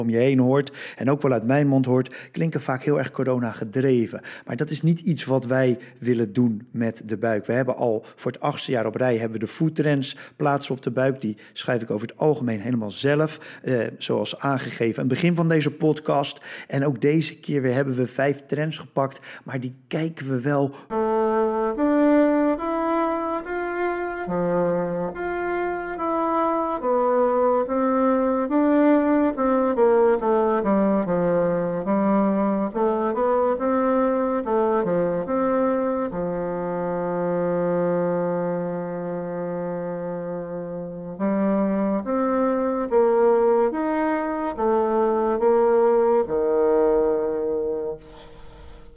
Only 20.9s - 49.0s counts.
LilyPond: \new Staff \with { instrumentName = "bassoon" } { \time 4/4 \tempo 4 = 71 a4 d'4 e'4 f'4 | f4 f'4 e'4 b4 | c'4 d'4 c'8 ais8 a8 g8 | f4 g4 a8 b8 c'4 |
a8 f8 c'4 f2~ | f1 | g4 c'4 ais4 dis'4 | a4 ais4 dis2 | }